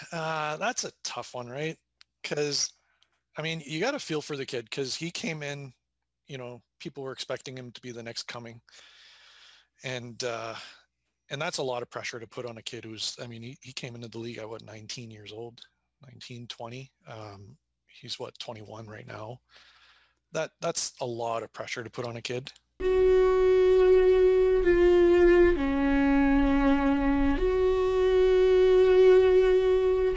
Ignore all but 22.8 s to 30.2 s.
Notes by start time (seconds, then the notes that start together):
22.80 F#4
24.63 F4
25.56 C#4
27.37 F#4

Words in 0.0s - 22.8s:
uh, that's a tough one, right? Because, I mean, you got to feel for the kid because he came in, you know, people were expecting him to be the next coming, and uh, and that's a lot of pressure to put on a kid who's, I mean, he, he came into the league at what 19 years old, 19, 20. Um, he's what 21 right now. That that's a lot of pressure to put on a kid.